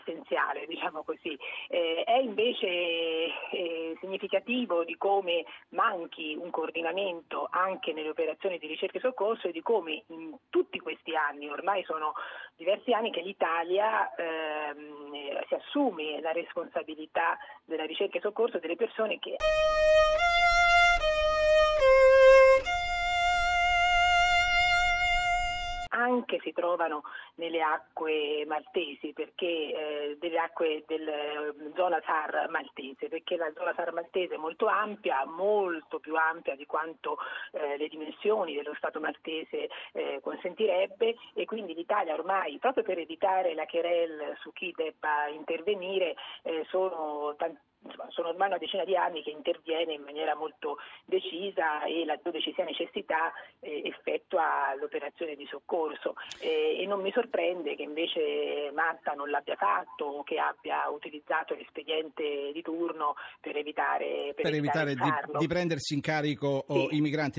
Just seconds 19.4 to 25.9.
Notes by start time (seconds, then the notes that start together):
19.40 D#5
20.17 F5
21.00 D#5
21.79 C5
22.65 F5